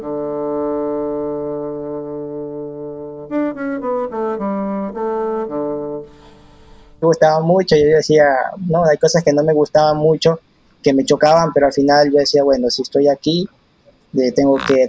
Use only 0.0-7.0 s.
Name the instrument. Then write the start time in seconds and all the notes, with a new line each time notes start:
bassoon
0.00 D3
3.29 D4
3.54 C#4
3.80 B3
4.10 A3
4.38 G3
4.93 A3
5.47 D3